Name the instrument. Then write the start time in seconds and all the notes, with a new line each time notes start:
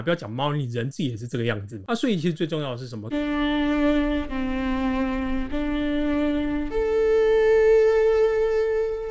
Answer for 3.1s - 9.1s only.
viola
3.10 D4
4.29 C4
5.51 D4
6.71 A4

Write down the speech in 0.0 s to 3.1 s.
不要讲猫，你人自己也是这个样子嘛。啊，所以其实最重要的是什么？